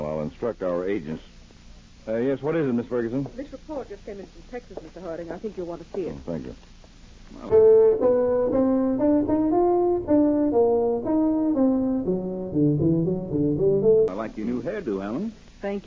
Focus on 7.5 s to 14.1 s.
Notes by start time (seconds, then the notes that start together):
7.50 A3
8.00 B3
8.51 C4
8.98 D4
9.28 D#4
9.51 F4
10.07 D4
10.52 A#3
11.04 D#4
11.54 C4
12.05 F#3
12.52 D3
12.80 E3
13.04 F#3
13.31 D3
13.58 G3
13.82 A3